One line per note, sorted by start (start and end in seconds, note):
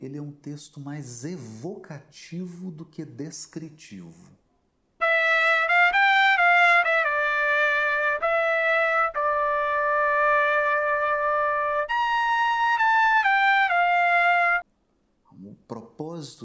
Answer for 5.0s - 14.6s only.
5.00 5.68 E5
5.68 5.91 F5
5.92 6.37 G5
6.37 6.83 F5
6.84 7.04 E5
7.04 8.19 D5
8.21 9.12 E5
9.15 11.88 D5
11.88 12.78 A#5
12.78 13.24 A5
13.24 13.69 G5
13.69 14.61 F5